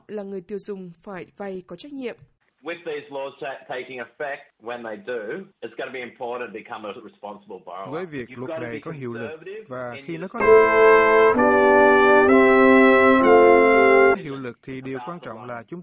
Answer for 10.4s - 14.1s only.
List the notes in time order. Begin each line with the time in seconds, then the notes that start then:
10.40 A3 E4 A4 C5
11.33 B3 D4 G4 D5
12.26 C4 E5
13.19 A3 F4 F5
13.73 G4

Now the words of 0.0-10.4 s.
là người tiêu dùng phải vay có trách nhiệm. With these laws taking effect when they do, it's going to be important to become a responsible borrower. Với việc luật này có hiệu lực và khi nó có